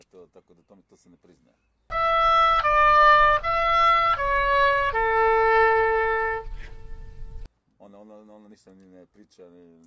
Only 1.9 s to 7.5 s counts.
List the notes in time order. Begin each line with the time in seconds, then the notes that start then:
1.90 E5
2.63 D5
3.43 E5
4.17 C#5
4.92 A4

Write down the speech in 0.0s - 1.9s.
to, tako da to, mi, to se ne priznaje.